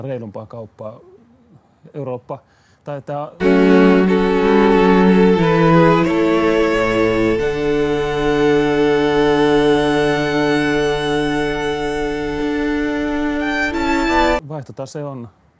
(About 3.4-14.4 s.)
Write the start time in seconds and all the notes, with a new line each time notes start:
3.40 F#3 A3 C#4 F#4
4.06 C#4 F#4 A4
4.41 G3
4.74 F#3
5.06 A4
5.36 E3 E4 B4
5.73 G#4
6.05 A3 A4 C#5
6.73 A2
7.38 D3 D4 F#5
12.41 D4
13.39 G5
13.71 C#4 E4 A5
14.07 B3 D5